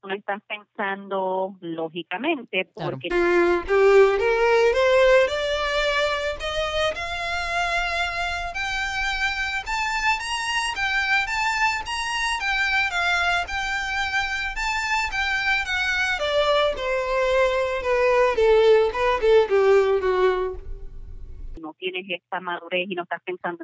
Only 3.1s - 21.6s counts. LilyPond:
\new Staff \with { instrumentName = "violin" } { \time 4/4 \tempo 4 = 110 f'4 g'4 ais'4 c''4 | d''2 dis''4 f''4~ | f''2 g''2 | a''4 ais''4 g''4 a''4 |
ais''4 g''4 f''4 g''4~ | g''4 a''4 g''4 fis''4 | d''4 c''2 b'4 | a'4 b'8 a'8 g'4 fis'4 | }